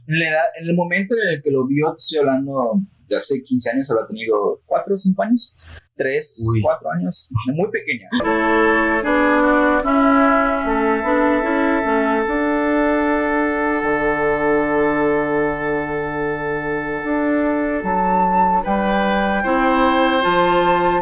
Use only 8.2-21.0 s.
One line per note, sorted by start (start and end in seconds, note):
8.20 9.04 A3
8.20 9.00 E4
8.20 9.03 A4
8.20 9.04 C#5
9.02 9.82 B3
9.02 9.82 D4
9.02 9.42 G#4
9.02 9.84 D5
9.42 9.82 F#4
9.82 10.62 C#4
9.82 11.03 C#4
9.82 10.63 E4
9.82 12.22 E5
10.64 11.02 A3
10.64 18.63 A4
11.02 11.42 B3
11.02 11.42 D4
11.42 11.83 C#4
11.42 11.82 E4
11.83 12.24 A3
11.83 12.22 C#4
12.22 19.42 D4
12.22 13.82 D4
12.22 17.82 F#5
13.82 17.03 D3
17.03 17.83 D4
17.83 18.63 F#3
17.83 18.63 A5
18.63 19.44 G3
18.63 19.43 B4
18.63 20.23 G5
19.43 20.24 C4
19.43 20.21 E4
19.43 21.01 C5
20.21 21.01 F3
20.21 21.01 F4
20.21 21.01 A5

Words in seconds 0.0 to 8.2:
En, la edad- en el momento en el que lo vio, estoy hablando de hace 15 años, habrá tenido 4 o 5 años. 3, Uy. 4 años. Muy pequeña.